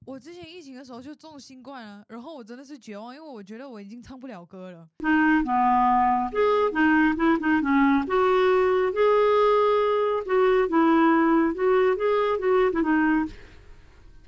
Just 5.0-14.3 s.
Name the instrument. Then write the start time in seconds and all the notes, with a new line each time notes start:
clarinet
5.00 D#4
5.43 B3
6.32 G#4
6.71 D#4
7.16 E4
7.39 D#4
7.61 C#4
8.07 F#4
8.92 G#4
10.25 F#4
10.68 E4
11.54 F#4
11.96 G#4
12.39 F#4
12.72 E4
12.82 D#4